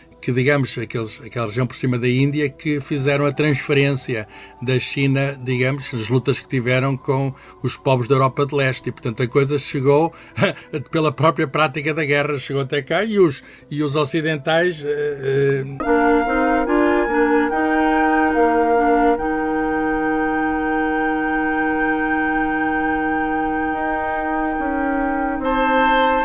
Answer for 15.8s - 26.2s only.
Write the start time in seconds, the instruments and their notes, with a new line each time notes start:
15.80 bassoon A#3, clarinet D4, oboe A#4, flute F5
16.25 bassoon C4, clarinet D#4
16.65 bassoon D4, clarinet F4, flute G#5
17.07 bassoon A#3, clarinet D4
17.49 bassoon D#4, clarinet D#4, flute G5
18.33 bassoon A#3, flute F5
18.75 clarinet D4
19.17 bassoon D#3, clarinet D#4, flute G5
23.73 bassoon D#4
24.58 bassoon C#4
25.39 bassoon C4, oboe C5, flute A5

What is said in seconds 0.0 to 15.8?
que, digamos, aqueles, aquela região por cima da Índia, que fizeram a transferência da China, digamos, as lutas que tiveram com os povos da Europa de Leste. E, portanto, a coisa chegou, pela própria prática da guerra, chegou até cá e os, e os ocidentais, eh,